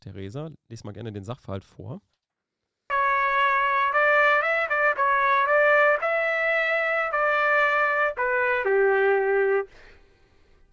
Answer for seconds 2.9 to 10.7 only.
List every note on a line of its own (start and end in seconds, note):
2.90 3.93 C#5
3.93 4.42 D5
4.42 4.68 E5
4.69 4.95 D5
4.96 5.46 C#5
5.46 5.97 D5
6.01 7.11 E5
7.11 8.14 D5
8.17 8.64 B4
8.64 9.67 G4